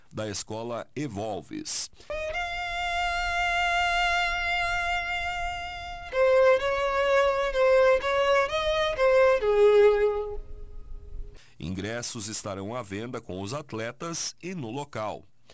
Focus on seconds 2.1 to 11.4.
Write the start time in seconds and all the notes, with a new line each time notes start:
2.10 D#5
2.33 F5
6.12 C5
6.59 C#5
7.52 C5
8.01 C#5
8.48 D#5
8.97 C5
9.40 G#4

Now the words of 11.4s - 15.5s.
Ingressos estarão à venda com os atletas e no local.